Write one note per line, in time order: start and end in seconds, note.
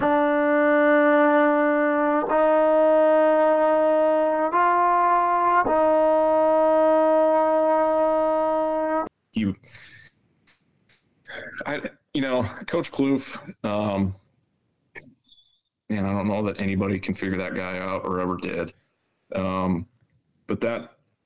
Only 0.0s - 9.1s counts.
0.00 2.26 D4
2.30 4.52 D#4
4.52 5.65 F4
5.66 9.06 D#4